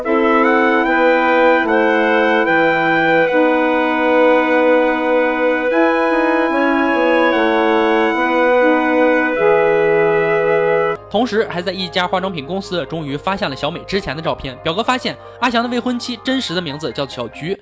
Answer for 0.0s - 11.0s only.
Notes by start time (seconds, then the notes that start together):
0.00 C4 E4 A4 E5
0.44 F#5
0.84 B3 B4 G5
1.63 A3 C5 F#5
2.45 E3 B4 G5
3.27 B3 D#4 F#5
5.68 E4 G#5
6.10 D#4
6.49 C#4 C#5
6.93 B3
7.31 A3 F#5
8.13 B3 B4
8.58 D#4
9.35 E3 G#4 E5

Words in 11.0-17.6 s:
同时，还在一家化妆品公司，终于发现了小美之前的照片。表哥发现阿祥的未婚妻真实的名字叫做小菊。